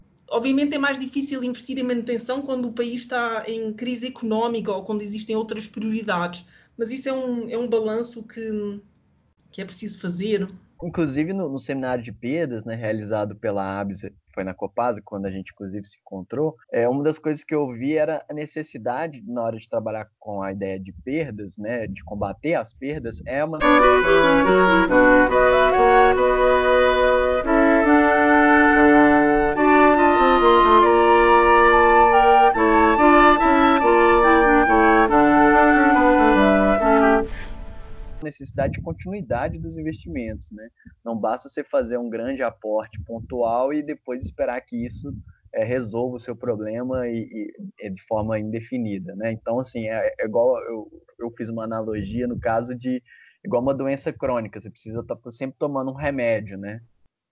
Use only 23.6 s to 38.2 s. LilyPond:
<<
  \new Staff \with { instrumentName = "flute" } { \time 4/4 \tempo 4 = 141 d''4 cis''2 b'4 | dis''8 e''8 fis''4 dis''2~ | dis''4 e''4 fis''2~ | fis''2 a''2 |
c'''4 ais''2 a''4 | g''4 a''2.~ | a''4 g''2 fis''4~ | fis''2 e''2 | }
  \new Staff \with { instrumentName = "oboe" } { \time 4/4 cis''8 b'4. ais'4 fis'4 | b'4 cis''4 b'2~ | b'4 a'2.~ | a'2 d''4 dis''4~ |
dis''4 d''2.~ | d''4 cis''4 d''4 e''4 | d''2 cis''4 a'4~ | a'4 b'2 a'8 g'8 | }
  \new Staff \with { instrumentName = "clarinet" } { \time 4/4 d'8 fis'8 g'8 cis'8 fis'8 e'8 d'4 | fis'1~ | fis'4 e'4 d'2~ | d'2 fis'4 f'4~ |
f'1 | ais'4 e'4 f'4 e'4 | f'4 e'8 d'8 e'4 d'4~ | d'2. cis'4 | }
  \new Staff \with { instrumentName = "bassoon" } { \time 4/4 b4 e4 fis4 b,4 | b4 ais4 b2~ | b4 cis'4 d'2 | d2 d'4. c'8 |
ais8 a8 ais2.~ | ais4 a4 d'4 cis'4 | ais2 a4 d4 | d'8 cis'8 b8 a8 g4 a4 | }
>>